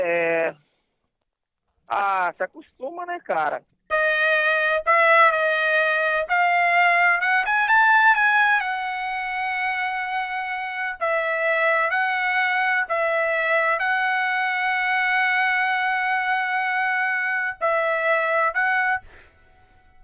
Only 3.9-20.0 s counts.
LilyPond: \new Staff \with { instrumentName = "trumpet" } { \time 4/4 \tempo 4 = 127 dis''2 e''4 dis''4~ | dis''4 f''2 fis''8 gis''8 | a''4 gis''4 fis''2~ | fis''2. e''4~ |
e''4 fis''2 e''4~ | e''4 fis''2.~ | fis''1~ | fis''4 e''2 fis''4 | }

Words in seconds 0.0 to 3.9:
É. Ah, se acostuma, né, cara?